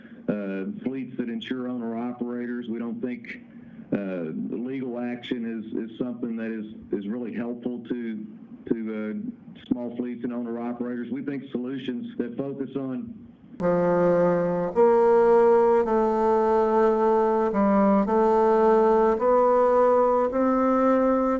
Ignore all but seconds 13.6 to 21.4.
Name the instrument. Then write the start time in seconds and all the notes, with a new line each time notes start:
bassoon
13.60 F3
14.74 A#3
15.85 A3
17.52 G3
18.05 A3
19.18 B3
20.31 C4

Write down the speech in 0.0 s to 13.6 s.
uh, fleets that insure owner operators. We don't think uh, legal action is, is something that is, is really helpful to to uh, small fleets and owner operators. We think solutions that focus on